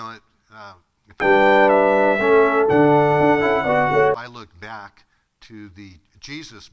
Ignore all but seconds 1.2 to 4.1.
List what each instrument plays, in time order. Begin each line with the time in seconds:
1.20 tuba G3, trombone D4, horn B4, trumpet G5
1.69 trumpet E5
2.19 tuba A3, trombone C#4, horn A4
2.68 tuba D3, trombone D4, trumpet F#5
3.20 tuba D4
3.40 tuba C#4, trombone E4
3.63 tuba B3, trombone F#4, horn D5
3.92 tuba A3, horn C#5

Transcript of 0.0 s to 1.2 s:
know, it, uh, if